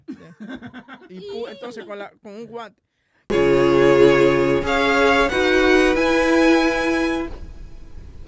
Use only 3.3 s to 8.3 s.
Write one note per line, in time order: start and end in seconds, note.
3.30 4.62 C#3
3.30 4.61 F4
3.30 4.62 G#4
3.30 4.63 C#5
4.61 5.28 C#4
4.61 5.27 G#4
4.61 5.30 C#5
4.61 5.28 F5
5.28 5.95 D#4
5.28 5.95 F#4
5.28 7.28 B4
5.28 5.94 F#5
5.95 7.27 E4
5.95 7.27 G#5